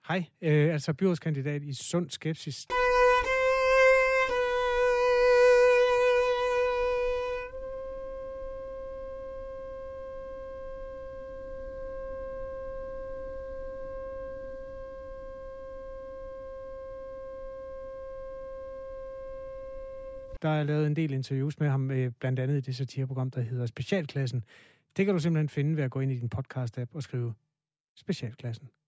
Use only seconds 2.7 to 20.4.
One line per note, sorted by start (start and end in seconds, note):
2.70 3.24 B4
3.25 4.29 C5
4.29 7.51 B4
7.51 20.36 C5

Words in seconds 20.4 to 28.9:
Der er lavet en del interviews med ham, øh, blandt andet i det satireprogram, der hedder Specialklassen. Det kan du simpelthen finde ved at gå ind i din podcast-app og skrive Specialklassen.